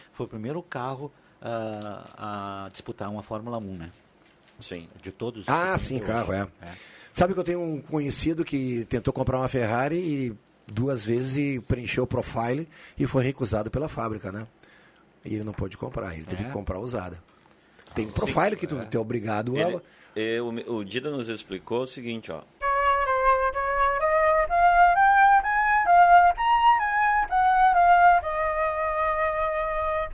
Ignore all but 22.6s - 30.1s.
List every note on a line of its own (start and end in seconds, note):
22.61 23.05 C#5
23.05 23.52 C5
23.53 24.00 C#5
24.00 24.46 D#5
24.49 24.95 F5
24.95 25.42 G5
25.42 25.86 G#5
25.86 26.33 F5
26.37 26.79 A#5
26.79 27.26 G#5
27.29 27.73 F#5
27.73 28.20 F5
28.21 30.09 D#5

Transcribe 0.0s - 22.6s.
Foi o primeiro carro uh, a disputar uma Fórmula 1, né? Sim. De todos. Ah, sim, carro, é. é. Sabe que eu tenho um conhecido que tentou comprar uma Ferrari e duas vezes e preencheu o profile e foi recusado pela fábrica, né? E ele não pôde comprar, ele teve é. que comprar usada. Tem profile Sim, que tu é. é obrigado Ele, a... É, o, Dida nos explicou o seguinte, ó.